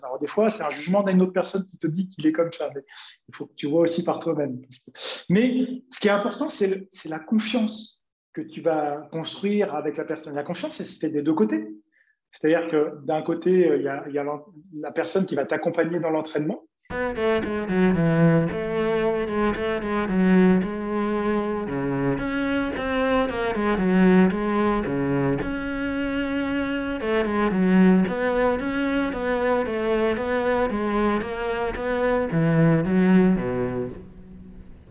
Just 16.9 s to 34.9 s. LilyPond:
\new Staff \with { instrumentName = "cello" } { \time 4/4 \tempo 4 = 113 b8 a8 gis8 fis8 e4 a4~ | a8 gis8 a8 gis8 fis4 gis4~ | gis4 cis4 cis'4 c'4 | ais8 gis8 fis4 gis4 cis4 |
cis'2. a8 gis8 | fis4 b4 cis'4 b4 | a4 b4 gis4 ais4 | b4 e4 fis4 b,4 | }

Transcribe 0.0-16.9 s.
Alors des fois, c'est un jugement d'une autre personne qui te dit qu'il est comme ça, mais il faut que tu vois aussi par toi-même. Mais ce qui est important, c'est la confiance que tu vas construire avec la personne. La confiance, c'est se fait des deux côtés. C'est-à-dire que d'un côté, il y a, il y a la personne qui va t'accompagner dans l'entraînement,